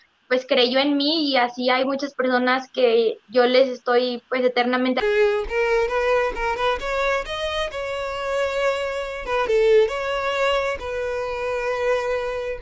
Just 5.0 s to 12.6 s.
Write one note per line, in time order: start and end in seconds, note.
5.00 5.45 G#4
5.48 5.88 A#4
5.88 6.32 B4
6.35 6.56 A#4
6.56 6.78 B4
6.80 7.24 C#5
7.25 7.70 D#5
7.71 9.25 C#5
9.25 9.47 B4
9.47 9.88 A4
9.88 10.77 C#5
10.79 12.58 B4